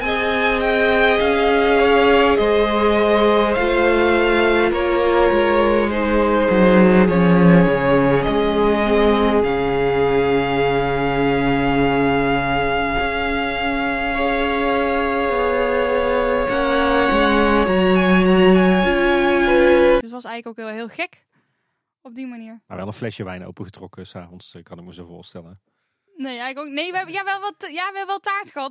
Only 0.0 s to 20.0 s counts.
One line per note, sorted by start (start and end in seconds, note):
0.00 1.18 C4
0.00 3.55 G#4
0.00 1.78 D#5
0.00 0.59 G#5
0.60 1.18 G5
1.19 2.37 C#4
1.19 2.36 F5
1.78 2.37 C#5
2.36 3.56 G#3
2.36 4.69 C5
2.36 3.53 D#5
3.53 4.71 A3
3.53 5.91 F4
3.53 4.71 F5
4.69 5.30 A#3
4.69 5.87 A#4
4.69 5.89 C#5
5.30 6.48 G#3
5.89 7.08 D#4
5.89 14.14 G#4
5.89 7.07 C5
6.50 7.08 F#3
7.07 7.66 F3
7.07 8.84 C#4
7.07 8.22 C#5
7.66 8.25 C#3
8.22 9.43 G#3
8.22 9.40 D#5
8.84 9.43 C4
9.43 12.96 C#3
9.43 14.15 C#4
9.43 16.48 F5
12.98 15.29 C#4
14.14 16.49 G#4
14.14 19.43 C#5
15.29 16.46 B3
16.48 17.08 A#3
16.48 17.66 C#4
16.48 17.65 F#5
17.11 17.67 G#3
17.66 18.84 F#3
17.66 18.82 F#4
17.66 17.95 A#5
17.95 18.24 G#5
18.25 18.54 A#5
18.54 20.01 G#5
18.82 20.01 C#4
18.82 20.00 F4
19.46 20.01 B4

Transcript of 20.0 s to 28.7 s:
Dus was eigenlijk ook heel, heel gek. Op die manier. Maar wel een flesje wijn opengetrokken s'avonds, eh, kan ik me zo voorstellen. Nee, eigenlijk ook. Nee, we hebben ja, wel wat, ja, we hebben wel taart gehad.